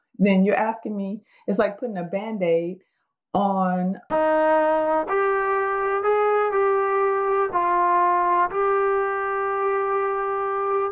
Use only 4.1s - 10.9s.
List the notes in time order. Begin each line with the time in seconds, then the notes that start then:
4.10 D#4
5.08 G4
6.03 G#4
6.52 G4
7.52 F4
8.50 G4